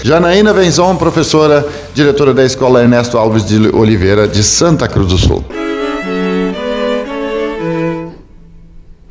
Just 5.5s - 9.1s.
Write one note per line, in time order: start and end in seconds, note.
5.50 6.01 C#4
5.50 5.79 E4
5.50 6.02 G#4
5.50 6.52 E5
5.79 6.01 D4
6.01 6.53 F#3
6.01 6.53 C#4
6.01 6.56 A4
6.52 7.07 G#3
6.52 7.03 B3
6.52 7.07 B4
6.52 7.04 D5
7.03 7.59 A3
7.03 7.29 C#4
7.03 8.11 A4
7.03 7.57 C#5
7.33 7.57 D4
7.57 8.11 E3
7.57 8.09 E4
7.57 8.10 B4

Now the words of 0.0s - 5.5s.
Janaína Venzon, professora, diretora da Escola Ernesto Alves de Oliveira de Santa Cruz do Sul.